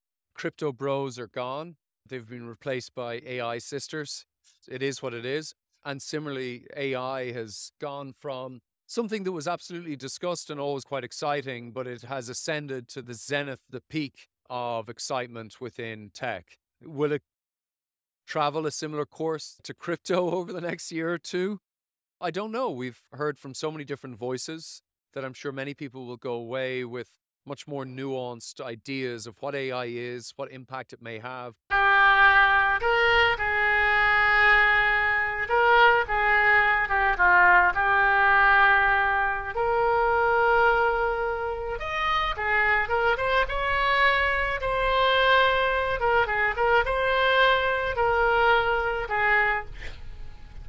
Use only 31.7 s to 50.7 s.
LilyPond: \new Staff \with { instrumentName = "oboe" } { \time 4/4 \tempo 4 = 107 g'2 ais'4 gis'4~ | gis'2~ gis'8. ais'4 gis'16~ | gis'4~ gis'16 g'8 f'4 g'4~ g'16~ | g'2 ais'2~ |
ais'2 dis''4 gis'4 | ais'8 c''8 cis''2 c''4~ | c''4. ais'8 gis'8 ais'8 c''4~ | c''4 ais'2 gis'4 | }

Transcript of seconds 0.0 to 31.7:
Crypto bros are gone. They've been replaced by AI sisters. It is what it is. And similarly, AI has gone from something that was absolutely discussed and always quite exciting, but it has ascended to the zenith, the peak of excitement within tech. Will it travel a similar course to crypto over the next year or two? I don't know. We've heard from so many different voices that I'm sure many people will go away with much more nuanced ideas of what AI is, what impact it may have,